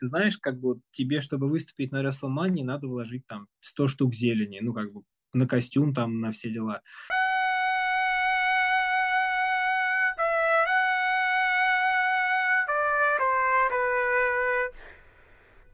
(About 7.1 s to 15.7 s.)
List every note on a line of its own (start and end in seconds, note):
7.10 10.15 F#5
10.17 10.65 E5
10.65 12.67 F#5
12.67 13.18 D5
13.19 13.70 C5
13.70 14.72 B4